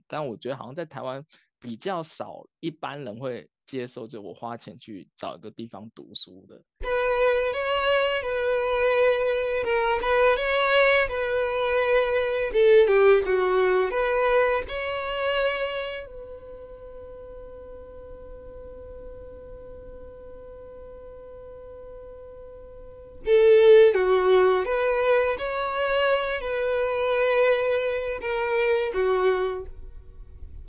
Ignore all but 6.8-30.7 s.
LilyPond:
\new Staff \with { instrumentName = "violin" } { \time 4/4 \tempo 4 = 84 b'4 cis''4 b'2 | ais'8 b'8 cis''4 b'2 | a'8 g'8 fis'4 b'4 cis''4~ | cis''4 b'2.~ |
b'1~ | b'2. a'4 | fis'4 b'4 cis''4. b'8~ | b'2 ais'4 fis'4 | }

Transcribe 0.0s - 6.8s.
但我觉得好像在台湾比较少，一般人会接受就我花钱去找一个地方读书的。